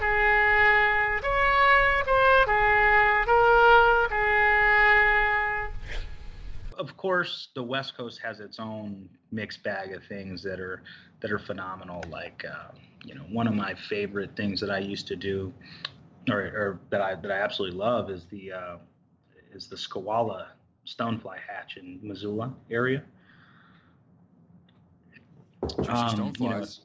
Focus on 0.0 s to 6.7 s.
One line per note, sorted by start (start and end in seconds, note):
0.00 1.22 G#4
1.22 2.03 C#5
2.06 2.46 C5
2.46 3.27 G#4
3.27 4.08 A#4
4.10 5.72 G#4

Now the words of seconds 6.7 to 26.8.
of course, the West Coast has its own mixed bag of things that are that are phenomenal. Like uh, you know, one of my favorite things that I used to do, or, or that I that I absolutely love is the uh, is the Skwala stonefly hatch in Missoula area. Um, stoneflies,